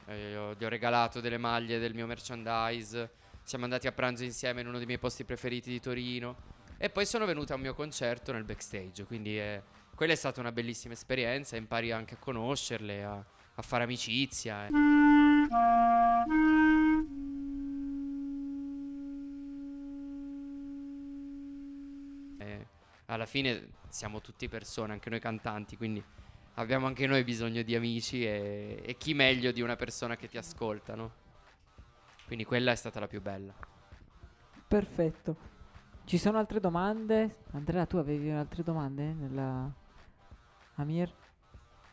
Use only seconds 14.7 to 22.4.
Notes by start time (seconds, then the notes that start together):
14.70 D4
15.49 A#3
16.26 D#4
17.02 C#4